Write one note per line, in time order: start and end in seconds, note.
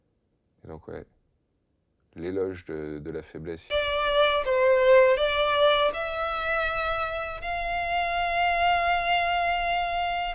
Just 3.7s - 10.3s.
3.70 4.44 D5
4.45 5.17 C5
5.17 5.91 D5
5.93 7.40 E5
7.40 10.35 F5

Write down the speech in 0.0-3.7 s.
Et, donc, ouais, l'éloge de, de, la faiblesse.